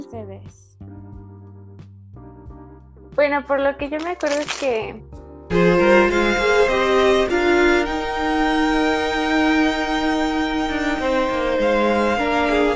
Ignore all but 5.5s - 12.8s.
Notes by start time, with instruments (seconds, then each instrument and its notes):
5.50 cello F3, viola F4, violin G#4 C5
5.78 cello G3, violin A#4
6.07 cello G#3, violin C5 F5
6.37 cello A#3, viola G#4
6.67 cello C4, viola G4, violin D#5
7.28 cello D4, viola F4, violin A#4 F5
7.85 viola D#4, cello D#4, violin G5
10.69 cello D4
10.99 cello C4, violin C5
11.29 cello A#3
11.58 cello G#3, violin F5
12.17 cello A#3, viola D4, violin A#4
12.50 violin G#4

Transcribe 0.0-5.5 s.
ustedes? Bueno, por lo que yo me acuerdo es que